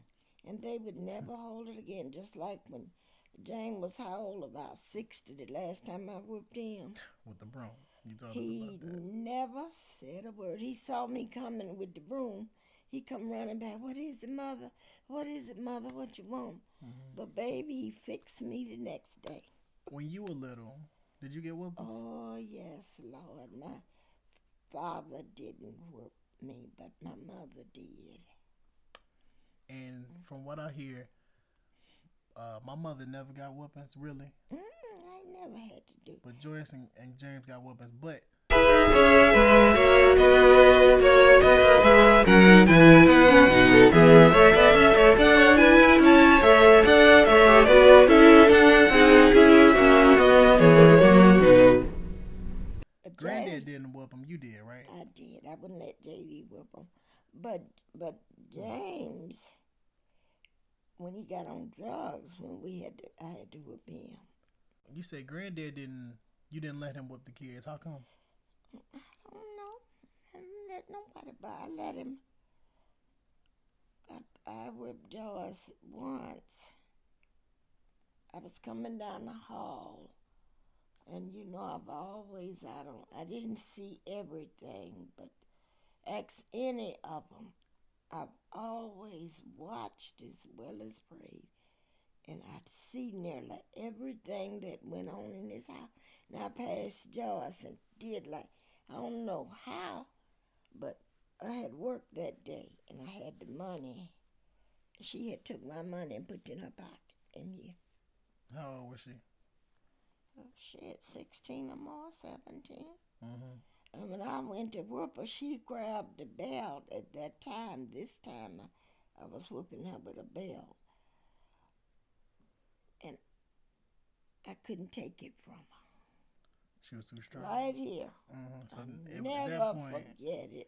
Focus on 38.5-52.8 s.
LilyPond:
<<
  \new Staff \with { instrumentName = "violin" } { \time 4/4 \tempo 4 = 144 e''1 | dis''2 cis''4 dis''4 | e''4 fis''4 gis''4 fis''4~ | fis''4 e''2. |
fis''4 gis''4 a''4 e''4 | fis''4 e''4 d''4 e''4 | fis''2 e''2 | dis''4 cis''2 b'4 | }
  \new Staff \with { instrumentName = "violin" } { \time 4/4 b'4 cis''4 b'4 cis''4 | b'2 cis''4 b'4~ | b'4 ais'4 b'2~ | b'8 a'8 gis'4 cis''8 d''8 e''8 cis''8 |
d''8 cis''8 b'4 cis''2 | d''4 cis''4 b'4 a'4~ | a'4 gis'2 fis'4~ | fis'4 gis'4 fis'2 | }
  \new Staff \with { instrumentName = "viola" } { \time 4/4 gis'2. fis'4~ | fis'1 | gis'4 cis'8 dis'8 e'4. cis'8 | dis'4 b4 a'2~ |
a'4 e'2 a'4~ | a'4. g'8 fis'4 e'4 | d'4 dis'4 e'4 cis'4 | b4. ais16 gis16 ais4 dis'4 | }
  \new Staff \with { instrumentName = "cello" } { \time 4/4 e'8 dis'8 cis'4 gis4 ais4 | b2 ais4 b8 ais8 | gis4 fis4 e4 b4 | b,4 e4 a8 b8 cis'8 a8 |
d'4. e'8 cis'4 a4 | d'4 a4 b4 cis'4 | d'4 c'4 cis'4 ais4 | b4 e4 fis4 b,4 | }
>>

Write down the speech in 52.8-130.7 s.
Uh, Granddad didn't whoop them. You did, right? I did. I wouldn't let JD whip him. But but James, when he got on drugs, when we had to, I had to whip him. You say Granddad didn't. You didn't let him whoop the kids. How come? I don't know. I didn't let nobody by. I let him. I, I whipped Joyce once. I was coming down the hall, and you know I've always I don't I didn't see everything, but ask any of them. I've always watched as well as prayed. And I'd see nearly everything that went on in his house. And I passed Joyce and did like, I don't know how, but I had worked that day and I had the money. She had took my money and put it in her pocket. And yeah, How old was she? oh shit, 16 or more, 17. Mm-hmm. And when I went to whoop her, she grabbed the belt at that time. This time I, I was whooping her with a belt. And I couldn't take it from her. She was too strong. Right here. Mm-hmm. So I'll at- at never that point, forget it.